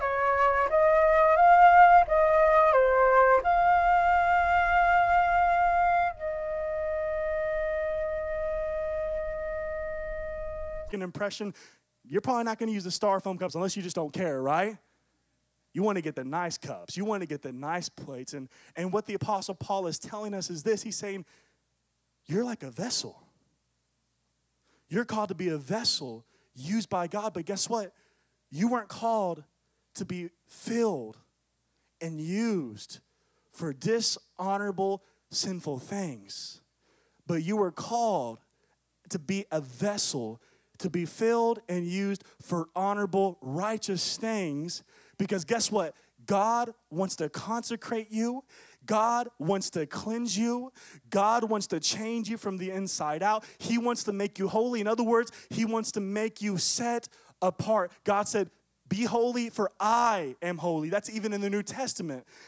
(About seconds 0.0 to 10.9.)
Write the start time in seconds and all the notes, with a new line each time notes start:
0.00 C#5
0.69 D#5
1.36 F5
2.07 D#5
2.72 C5
3.43 F5
6.12 D#5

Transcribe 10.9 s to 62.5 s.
an impression, you're probably not going to use the styrofoam cups unless you just don't care, right? You want to get the nice cups. You want to get the nice plates. And, and what the Apostle Paul is telling us is this He's saying, You're like a vessel. You're called to be a vessel used by God, but guess what? You weren't called to be filled and used for dishonorable, sinful things. But you were called to be a vessel, to be filled and used for honorable, righteous things. Because guess what? God wants to consecrate you. God wants to cleanse you. God wants to change you from the inside out. He wants to make you holy. In other words, He wants to make you set apart. God said, Be holy, for I am holy. That's even in the New Testament.